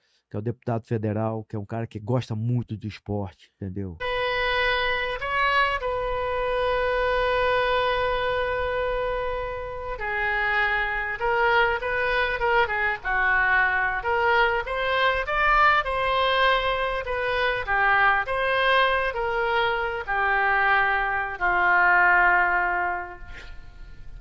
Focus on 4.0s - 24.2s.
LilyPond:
\new Staff \with { instrumentName = "oboe" } { \time 4/4 \tempo 4 = 100 b'2 cis''4 b'4~ | b'1~ | b'2 gis'2 | ais'4 b'4 ais'8 gis'8 fis'4~ |
fis'8. ais'4 c''4 d''4 c''16~ | c''4.~ c''16 b'4 g'4 c''16~ | c''4~ c''16 ais'4. g'4~ g'16~ | g'4 f'2. | }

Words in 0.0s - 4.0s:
que é o deputado federal, que é um cara que gosta muito do esporte, entendeu?